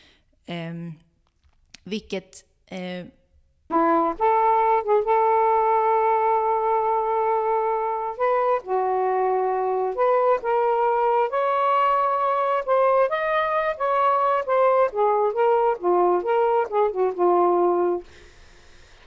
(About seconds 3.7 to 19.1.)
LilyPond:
\new Staff \with { instrumentName = "saxophone" } { \time 4/4 \tempo 4 = 134 e'4 a'4. gis'8 a'4~ | a'1~ | a'2 b'4 fis'4~ | fis'2 b'4 ais'4~ |
ais'4 cis''2. | c''4 dis''4. cis''4. | c''4 gis'4 ais'4 f'4 | ais'4 gis'8 fis'8 f'2 | }